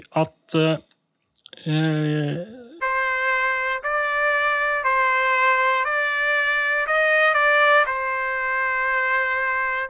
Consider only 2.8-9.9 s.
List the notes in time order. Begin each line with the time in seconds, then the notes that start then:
2.81 C5
3.83 D5
4.83 C5
5.84 D5
6.87 D#5
7.33 D5
7.86 C5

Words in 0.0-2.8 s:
at eh,